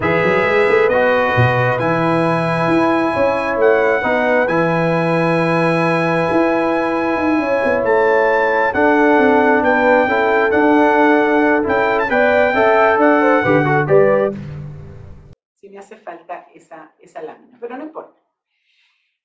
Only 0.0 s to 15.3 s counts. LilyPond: <<
  \new Staff \with { instrumentName = "trumpet" } { \time 4/4 \tempo 4 = 134 e''2 dis''2 | gis''1 | fis''2 gis''2~ | gis''1~ |
gis''4. a''2 fis''8~ | fis''4. g''2 fis''8~ | fis''2 g''8. a''16 g''4~ | g''4 fis''2 d''4 | }
  \new Staff \with { instrumentName = "horn" } { \time 4/4 b'1~ | b'2. cis''4~ | cis''4 b'2.~ | b'1~ |
b'8 cis''2. a'8~ | a'4. b'4 a'4.~ | a'2. d''4 | e''4 d''8 c''8 b'8 a'8 b'4 | }
  \new Staff \with { instrumentName = "trombone" } { \time 4/4 gis'2 fis'2 | e'1~ | e'4 dis'4 e'2~ | e'1~ |
e'2.~ e'8 d'8~ | d'2~ d'8 e'4 d'8~ | d'2 e'4 b'4 | a'2 g'8 fis'8 g'4 | }
  \new Staff \with { instrumentName = "tuba" } { \time 4/4 e8 fis8 gis8 a8 b4 b,4 | e2 e'4 cis'4 | a4 b4 e2~ | e2 e'2 |
dis'8 cis'8 b8 a2 d'8~ | d'8 c'4 b4 cis'4 d'8~ | d'2 cis'4 b4 | cis'4 d'4 d4 g4 | }
>>